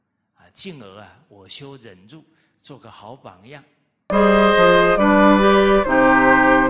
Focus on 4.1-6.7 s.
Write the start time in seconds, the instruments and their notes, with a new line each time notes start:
4.10 bassoon G3, clarinet G#4, oboe C5, flute D#5
4.57 bassoon F3
4.97 bassoon G3, clarinet D4, oboe B4, flute D5
5.39 clarinet G4
5.84 bassoon C3, clarinet D#4, oboe G4, flute C5